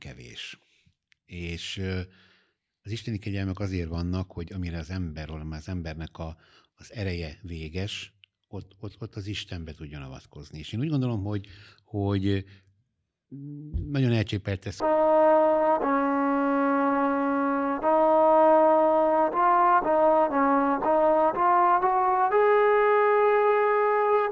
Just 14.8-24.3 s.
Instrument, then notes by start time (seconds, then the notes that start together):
trombone
14.80 D#4
15.82 C#4
17.81 D#4
19.32 F4
19.83 D#4
20.30 C#4
20.84 D#4
21.34 F4
21.81 F#4
22.31 G#4